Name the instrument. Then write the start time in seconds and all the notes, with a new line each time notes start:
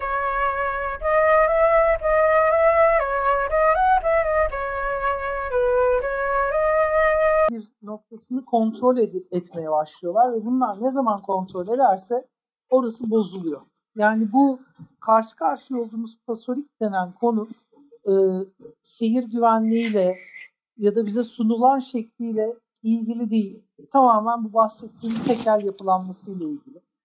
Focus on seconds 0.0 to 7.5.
flute
0.00 C#5
1.00 D#5
1.47 E5
2.00 D#5
2.50 E5
2.99 C#5
3.49 D#5
3.74 F#5
4.02 E5
4.23 D#5
4.50 C#5
5.50 B4
6.01 C#5
6.51 D#5